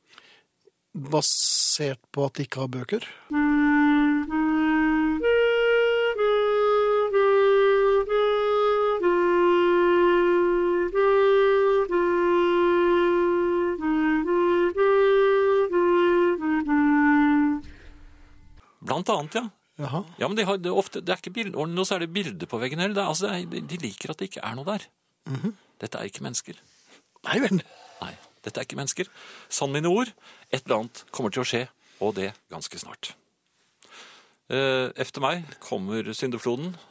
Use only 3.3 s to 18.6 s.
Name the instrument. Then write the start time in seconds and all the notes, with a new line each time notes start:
clarinet
3.30 D4
4.27 D#4
5.20 A#4
6.15 G#4
7.10 G4
8.06 G#4
9.00 F4
10.91 G4
11.88 F4
13.77 D#4
14.24 F4
14.74 G4
15.69 F4
16.37 D#4
16.65 D4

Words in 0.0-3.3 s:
Basert på at de ikke har bøker.